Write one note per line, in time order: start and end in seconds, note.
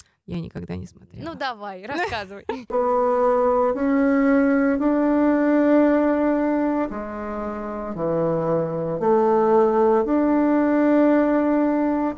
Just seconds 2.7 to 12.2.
2.70 3.74 B3
3.74 4.79 C#4
4.79 6.89 D4
6.90 7.95 G#3
7.95 9.00 E3
9.00 10.04 A3
10.04 12.15 D4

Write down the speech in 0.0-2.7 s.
Я никогда не смотрела. Ну давай, рассказывай.